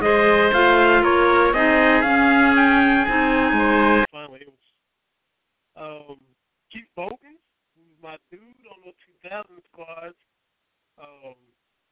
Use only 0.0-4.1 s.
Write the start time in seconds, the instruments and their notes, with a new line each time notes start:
0.00 cello G#3, clarinet G#4, oboe C5, trumpet D#5
0.53 cello A3, clarinet F4, trumpet F5
1.02 cello A#3, oboe A#4, trumpet C#5
1.53 cello C4, clarinet D#4, oboe G#4, trumpet D#5
2.01 cello C#4, clarinet C#4, trumpet F5
2.55 trumpet G5
3.05 cello C4, clarinet D#4, trumpet G#5
3.52 cello G#3, oboe C5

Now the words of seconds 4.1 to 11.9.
Finally, it was um, Keith Bogans, who's my dude on the 2000 squads. Um,